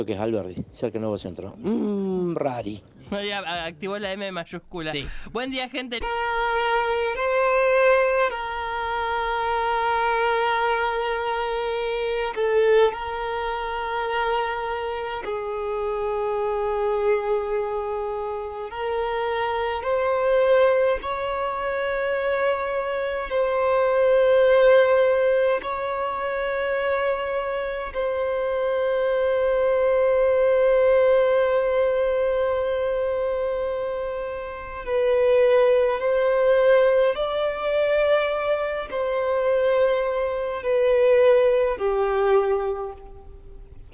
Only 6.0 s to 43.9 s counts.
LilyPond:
\new Staff \with { instrumentName = "violin" } { \time 4/4 \tempo 4 = 52 ais'4 c''4 ais'2~ | ais'4. a'8 ais'2 | gis'2. ais'4 | c''4 cis''2 c''4~ |
c''4 cis''2 c''4~ | c''1~ | c''4 b'4 c''4 d''4~ | d''8 c''4. b'4 g'4 | }